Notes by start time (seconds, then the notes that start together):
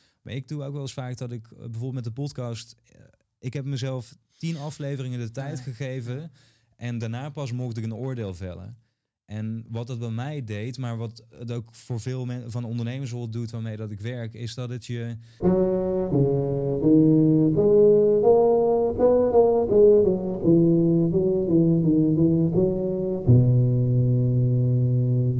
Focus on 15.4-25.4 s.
15.43 F#3
16.11 C#3
16.81 D#3
17.56 G#3
18.22 A#3
18.98 B3
19.32 A#3
19.70 G#3
20.04 F#3
20.44 E3
21.12 F#3
21.47 E3
21.83 D#3
22.16 E3
22.54 F#3
23.26 B2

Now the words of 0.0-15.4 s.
Maar ik doe ook wel eens vaak dat ik eh, bijvoorbeeld met de podcast. Eh, ik heb mezelf tien afleveringen de tijd gegeven. En daarna pas mocht ik een oordeel vellen. En wat dat bij mij deed, maar wat het ook voor veel van ondernemers doet waarmee dat ik werk, is dat het je